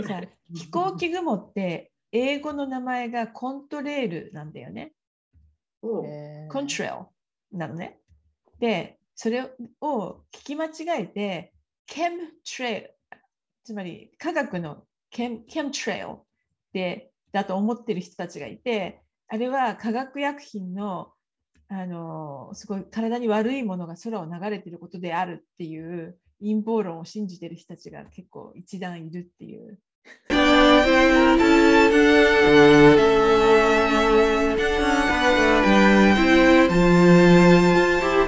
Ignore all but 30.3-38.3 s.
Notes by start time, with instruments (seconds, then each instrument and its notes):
30.30 cello B3, viola D4, violin D5 G5
30.84 cello C4, viola E4, violin C5
31.14 violin A#4
31.38 cello C#4, violin A4 A5
31.90 cello D4, viola D4, violin F#5
32.45 cello D3
32.97 cello A3, viola C#4, violin E5
34.57 viola D4, cello D4, violin F#5
34.80 cello C#4
35.08 cello B3, violin B4
35.36 cello A3
35.62 cello G3, violin G5
36.15 cello C4, viola E4, violin C5
36.69 cello F3, viola F4, violin A5
37.75 cello F4
38.01 cello E4, viola G4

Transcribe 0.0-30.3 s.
さ飛行機雲って英語の名前がコントレールなんだよね。コントレー。ルなのね。で、それを聞き間違えて、ケムトレイル、つまり科学のケムケムトレイルでだと思ってる人たちがいて、あれは化学薬品のあのすごい体に悪いものが空を流れてることであるっていう陰謀論を信じてる人たちが結構一段いるっていう。